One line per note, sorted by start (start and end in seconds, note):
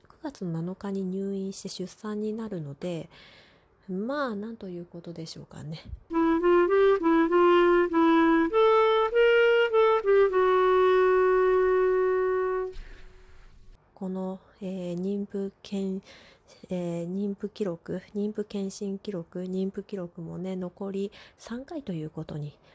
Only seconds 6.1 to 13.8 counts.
6.10 6.40 E4
6.40 6.68 F4
6.68 6.98 G4
7.00 7.28 E4
7.28 7.89 F4
7.89 8.49 E4
8.50 9.10 A4
9.11 9.70 A#4
9.70 10.01 A4
10.03 10.30 G4
10.30 12.72 F#4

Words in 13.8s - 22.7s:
この、えー、妊婦検、えー、妊婦記録、妊婦検診記録、妊婦記録もね、残り3回ということに